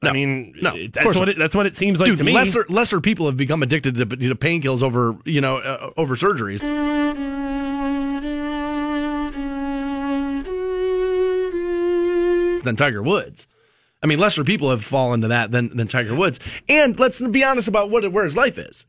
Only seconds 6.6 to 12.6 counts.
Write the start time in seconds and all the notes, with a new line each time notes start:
6.60 D4
7.15 C#4
8.22 D4
9.33 C#4
10.45 F#4
11.51 F4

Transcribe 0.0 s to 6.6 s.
No. I mean, No, of that's course what it, that's what it seems like Dude, to me. lesser lesser people have become addicted to, to painkillers over you know uh, over surgeries